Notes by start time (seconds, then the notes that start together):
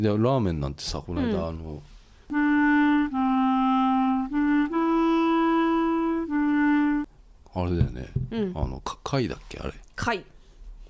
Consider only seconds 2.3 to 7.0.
2.30 D4
3.09 C4
4.28 D4
4.69 E4
6.26 D4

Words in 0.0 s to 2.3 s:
でラーメンなんてさこの間、あの